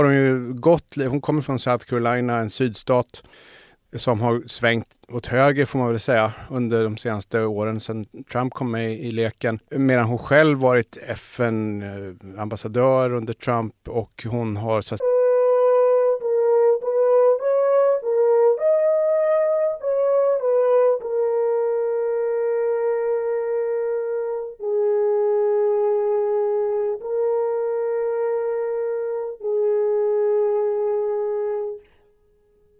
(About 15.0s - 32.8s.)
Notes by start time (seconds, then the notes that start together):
15.00 B4
16.20 A#4
16.81 B4
17.38 C#5
18.02 A#4
18.57 D#5
19.80 C#5
20.39 B4
21.01 A#4
24.59 G#4
27.00 A#4
29.39 G#4